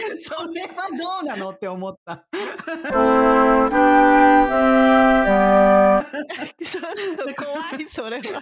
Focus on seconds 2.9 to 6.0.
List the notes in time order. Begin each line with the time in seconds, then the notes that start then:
2.90 A3 C4 E4 C5
3.69 B3 D4 G4 G5
4.47 C4 E5
5.25 G3 B3 D5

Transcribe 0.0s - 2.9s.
それはどうなのって思った。